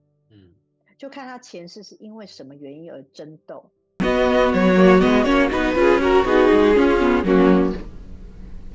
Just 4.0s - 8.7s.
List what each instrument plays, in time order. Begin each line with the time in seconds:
4.00 viola B3, cello B3, violin F#4 D#5
4.53 cello F#3, violin C#5
4.76 viola A#3
5.00 cello G#3, viola B3, violin D#5
5.23 cello A#3, viola C#4, violin C#5
5.50 cello B3, viola D#4, violin B4
5.75 cello C#4, viola F4, violin G#4
6.01 violin F#4 A#4, viola F#4
6.24 cello B3, viola D#4, violin G#4
6.52 cello G#3
6.74 viola C#4, cello C#4, violin F4
6.99 viola B3
7.23 cello F#3, viola A#3, violin C#4 F#4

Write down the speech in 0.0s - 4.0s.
嗯，就看他前世是因为什么原因而争斗，